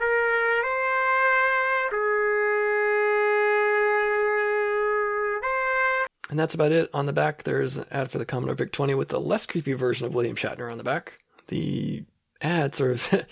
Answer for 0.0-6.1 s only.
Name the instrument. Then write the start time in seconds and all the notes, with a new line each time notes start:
trumpet
0.00 A#4
0.63 C5
1.91 G#4
5.42 C5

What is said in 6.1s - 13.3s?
And that's about it. On the back, there's an ad for the Commodore VIC-20 with the less creepy version of William Shatner on the back. The ad sort of,